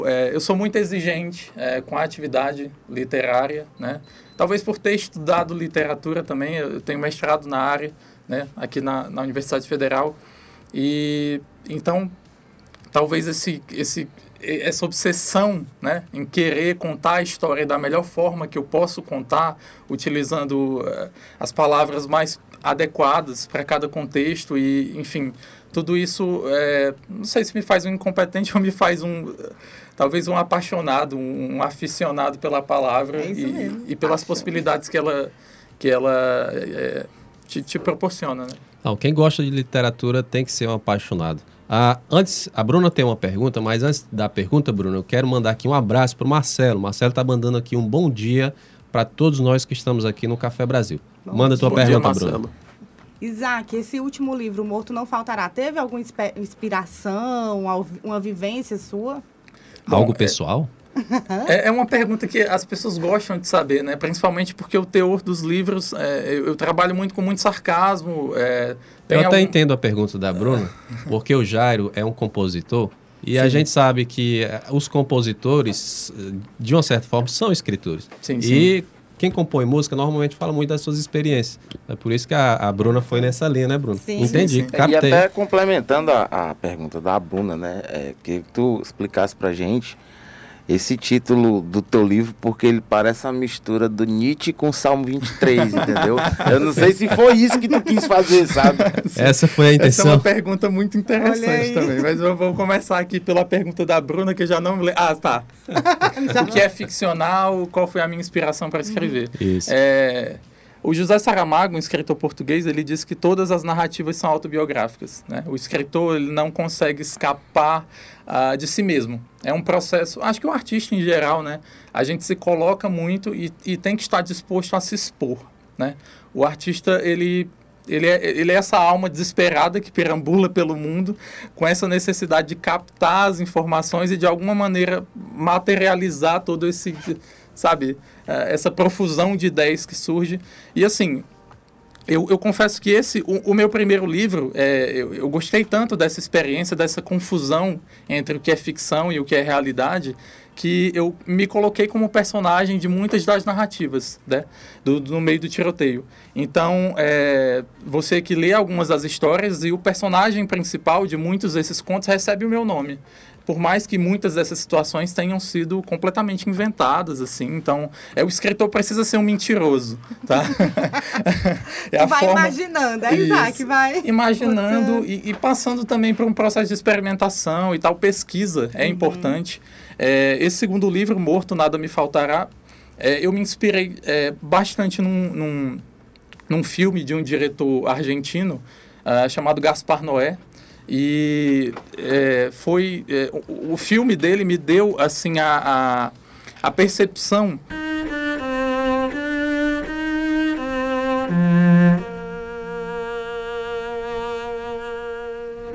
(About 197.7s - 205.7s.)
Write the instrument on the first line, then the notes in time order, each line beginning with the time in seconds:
cello
197.70 D#4
198.09 D4
198.39 C4
199.12 D4
199.86 D#4
200.57 C4
201.28 F3
201.98 A#3